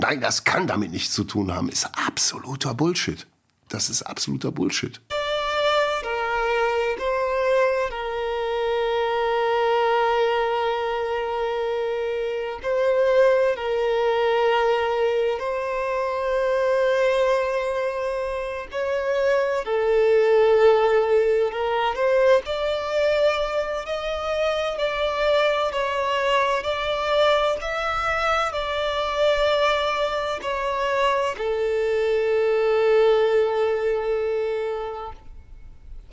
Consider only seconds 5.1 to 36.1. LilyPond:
\new Staff \with { instrumentName = "violin" } { \time 4/4 \tempo 4 = 64 d''4 ais'4 c''4 ais'4~ | ais'1 | c''4 ais'2 c''4~ | c''2~ c''8 cis''4 a'8~ |
a'4. ais'8 c''8 d''4. | dis''4 d''4 cis''4 d''4 | e''4 d''2 cis''4 | a'1 | }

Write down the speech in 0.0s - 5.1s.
nein, das kann damit nichts zu tun haben, ist absoluter Bullshit. Das ist absoluter Bullshit.